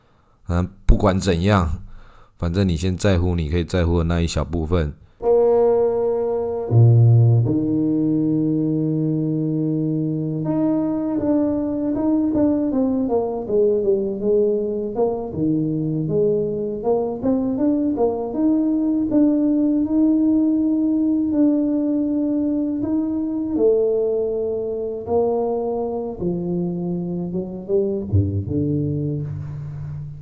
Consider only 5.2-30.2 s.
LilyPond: \new Staff \with { instrumentName = "tuba" } { \time 4/4 \tempo 4 = 80 ais2 ais,4 dis4~ | dis2. dis'4 | d'4 dis'8 d'8 c'8 ais8 gis8 g8 | gis4 ais8 dis4 gis4 ais8 |
c'8 d'8 ais8 dis'4 d'4 dis'8~ | dis'4. d'2 dis'8~ | dis'8 a2 ais4. | f4. fis8 g8 g,8 d4 | }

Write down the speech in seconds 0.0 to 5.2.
嗯，不管怎样，反正你先在乎，你可以在乎的那一小部分。